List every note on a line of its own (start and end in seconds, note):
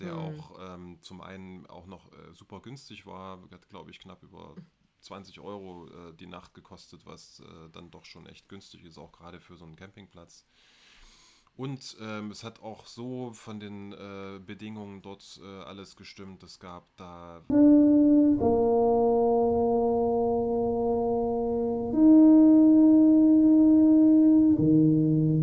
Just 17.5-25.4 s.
17.50 18.38 D4
18.41 21.92 A#3
21.92 24.57 D#4
24.58 25.43 D#3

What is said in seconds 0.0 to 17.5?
der mhm. auch ähm, zum einen auch noch äh, super günstig war, hat glaube ich knapp über 20 Euro äh, die Nacht gekostet, was äh, dann doch schon echt günstig ist, auch gerade für so einen Campingplatz. Und ähm, es hat auch so von den äh, Bedingungen dort äh, alles gestimmt. Es gab da